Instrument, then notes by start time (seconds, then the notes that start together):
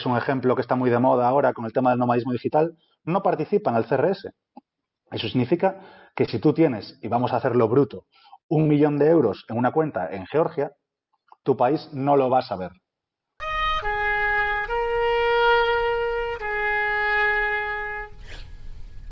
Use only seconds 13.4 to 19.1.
oboe
13.40 D#5
13.82 G#4
14.68 A#4
16.39 G#4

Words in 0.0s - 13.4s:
un ejemplo que está muy de moda ahora con el tema del nomadismo digital, no participa en el CRS. Eso significa que si tú tienes, y vamos a hacerlo bruto, un millón de euros en una cuenta en Georgia, tu país no lo va a saber.